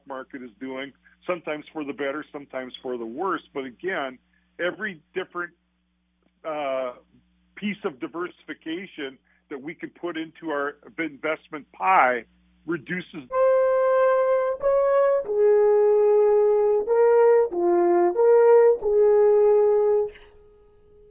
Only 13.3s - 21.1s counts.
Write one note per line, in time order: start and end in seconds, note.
13.30 14.59 C5
14.60 15.24 C#5
15.25 16.86 G#4
16.86 17.51 A#4
17.51 18.15 F4
18.15 18.79 A#4
18.81 20.10 G#4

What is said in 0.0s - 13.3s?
market is doing. Sometimes for the better, sometimes for the worse. But again, every different uh, piece of diversification that we can put into our investment pie reduces